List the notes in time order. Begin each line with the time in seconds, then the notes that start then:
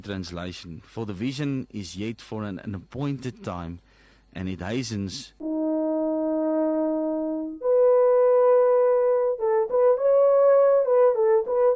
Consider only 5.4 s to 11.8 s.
5.40 D#4
7.61 B4
9.38 A4
9.70 B4
9.97 C#5
10.85 B4
11.15 A4
11.46 B4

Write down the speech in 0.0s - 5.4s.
Translation. For the vision is yet for an, an appointed time and it hastens